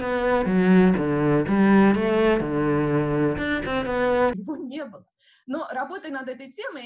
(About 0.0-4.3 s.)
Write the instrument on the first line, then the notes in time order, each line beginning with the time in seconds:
cello
0.00 B3
0.45 F#3
0.97 D3
1.48 G3
1.95 A3
2.40 D3
3.37 D4
3.65 C4
3.85 B3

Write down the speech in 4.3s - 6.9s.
его не было. Но работая над этой темой,